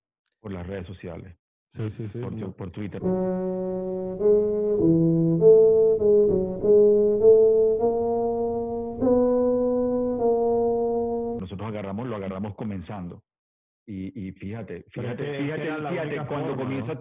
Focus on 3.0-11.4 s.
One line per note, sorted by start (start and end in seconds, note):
3.02 4.18 F#3
4.18 4.78 G#3
4.79 5.39 E3
5.39 5.98 A3
5.98 6.28 G#3
6.29 6.59 F#3
6.62 7.19 G#3
7.19 7.79 A3
7.79 8.99 A#3
9.00 10.18 B3
10.18 11.38 A#3